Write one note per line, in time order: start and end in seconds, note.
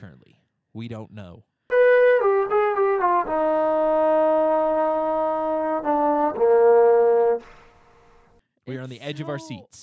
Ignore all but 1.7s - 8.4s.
1.70 2.20 B4
2.20 2.46 G4
2.50 2.75 G#4
2.75 3.00 G4
3.00 3.25 F4
3.26 5.83 D#4
5.83 6.35 D4
6.36 7.39 A#3